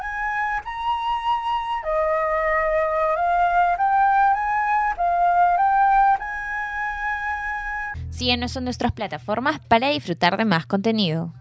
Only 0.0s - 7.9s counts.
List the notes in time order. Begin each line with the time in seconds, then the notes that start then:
0.00 G#5
0.64 A#5
1.83 D#5
3.16 F5
3.77 G5
4.33 G#5
4.97 F5
5.57 G5
6.19 G#5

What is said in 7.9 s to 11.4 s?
Síguenos en nuestras plataformas para disfrutar de más contenido.